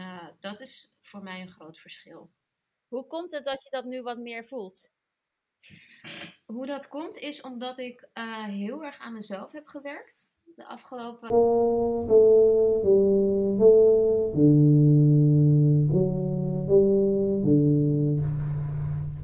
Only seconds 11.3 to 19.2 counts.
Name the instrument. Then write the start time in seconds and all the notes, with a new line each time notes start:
tuba
11.30 A#3
12.08 A3
12.83 G3
13.58 A3
14.34 D3
15.92 F#3
16.68 G3
17.43 D3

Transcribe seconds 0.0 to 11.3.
uh, dat is voor mij een groot verschil. Hoe komt het dat je dat nu wat meer voelt? Hoe dat komt is omdat ik uh, heel erg aan mezelf heb gewerkt de afgelopen